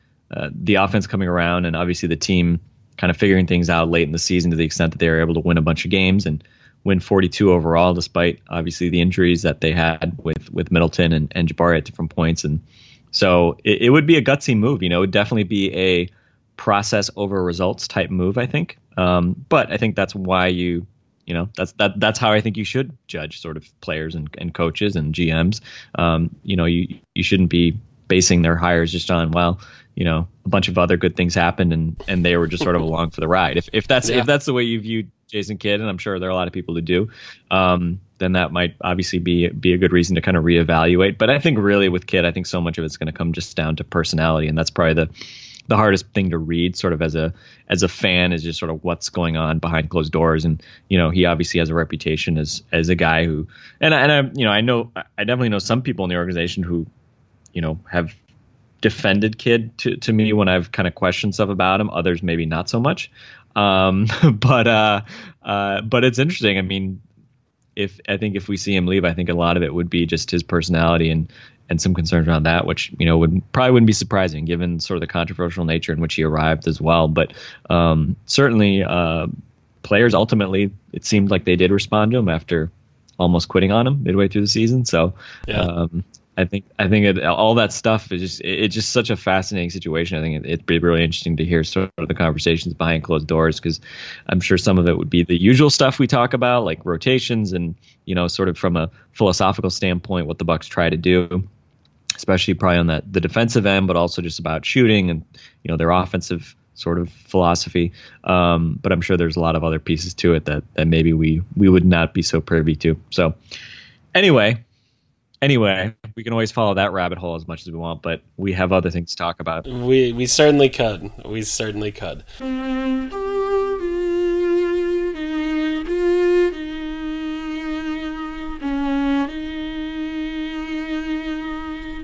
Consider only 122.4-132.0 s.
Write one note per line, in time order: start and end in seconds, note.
122.40 123.09 C4
123.11 123.79 G4
123.79 125.14 F4
125.14 125.83 D#4
125.87 126.52 F4
126.52 128.58 D#4
128.61 129.27 C#4
129.27 132.03 D#4